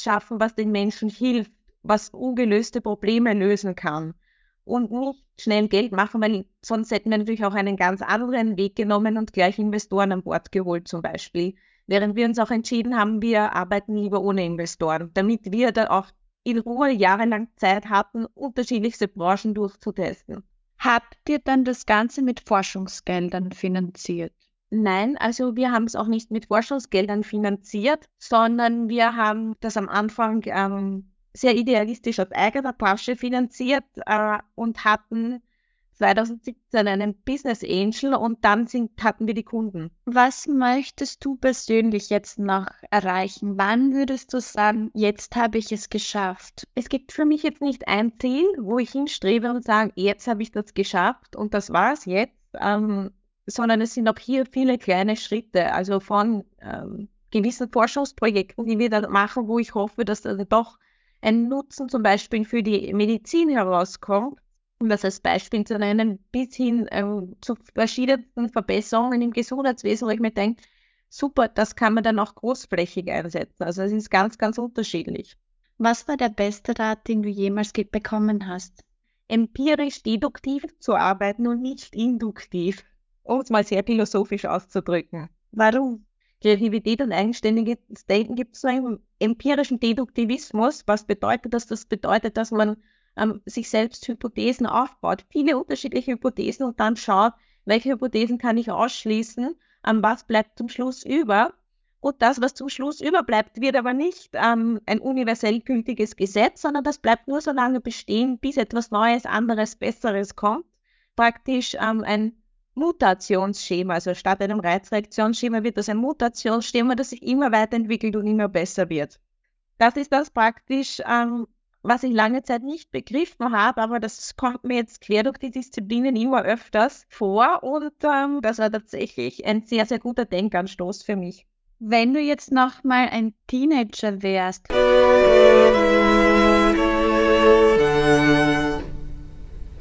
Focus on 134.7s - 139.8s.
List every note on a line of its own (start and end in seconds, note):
134.70 135.21 B3
134.70 135.73 F#4
134.70 136.76 B4
134.70 135.73 D5
135.26 135.72 A3
135.72 136.74 G#3
135.72 137.77 E4
135.72 136.74 E5
136.75 137.76 A3
136.75 138.79 A4
136.75 137.78 C#5
137.76 138.78 D3
137.76 138.78 D4
137.76 138.81 F#5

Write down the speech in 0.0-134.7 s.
schaffen, was den Menschen hilft, was ungelöste Probleme lösen kann und nicht schnell Geld machen, weil sonst hätten wir natürlich auch einen ganz anderen Weg genommen und gleich Investoren an Bord geholt zum Beispiel. Während wir uns auch entschieden haben, wir arbeiten lieber ohne Investoren, damit wir da auch in Ruhe jahrelang Zeit hatten, unterschiedlichste Branchen durchzutesten. Habt ihr dann das Ganze mit Forschungsgeldern finanziert? Nein, also wir haben es auch nicht mit Forschungsgeldern finanziert, sondern wir haben das am Anfang ähm, sehr idealistisch aus eigener Tasche finanziert äh, und hatten 2017 einen Business Angel und dann sind, hatten wir die Kunden. Was möchtest du persönlich jetzt noch erreichen? Wann würdest du sagen, jetzt habe ich es geschafft? Es gibt für mich jetzt nicht ein Ziel, wo ich hinstrebe und sage, jetzt habe ich das geschafft und das war es jetzt, ähm, sondern es sind auch hier viele kleine Schritte, also von ähm, gewissen Forschungsprojekten, die wir dann machen, wo ich hoffe, dass dann doch ein Nutzen zum Beispiel für die Medizin herauskommt um das als Beispiel zu nennen, bis hin ähm, zu verschiedenen Verbesserungen im Gesundheitswesen, wo ich mir denke, super, das kann man dann auch großflächig einsetzen. Also es ist ganz, ganz unterschiedlich. Was war der beste Rat, den du jemals bekommen hast? Empirisch deduktiv zu arbeiten und nicht induktiv, um es mal sehr philosophisch auszudrücken. Warum? Kreativität und eigenständiges Denken gibt es so einen empirischen Deduktivismus. Was bedeutet das? Das bedeutet, dass man ähm, sich selbst Hypothesen aufbaut, viele unterschiedliche Hypothesen und dann schaut, welche Hypothesen kann ich ausschließen, ähm, was bleibt zum Schluss über. Und das, was zum Schluss überbleibt, wird aber nicht ähm, ein universell gültiges Gesetz, sondern das bleibt nur so lange bestehen, bis etwas Neues, anderes, Besseres kommt. Praktisch ähm, ein Mutationsschema, also statt einem Reizreaktionsschema wird das ein Mutationsschema, das sich immer weiterentwickelt und immer besser wird. Das ist das praktisch, ähm, was ich lange Zeit nicht begriffen habe, aber das kommt mir jetzt quer durch die Disziplinen immer öfters vor und ähm, das war tatsächlich ein sehr, sehr guter Denkanstoß für mich. Wenn du jetzt noch mal ein Teenager wärst,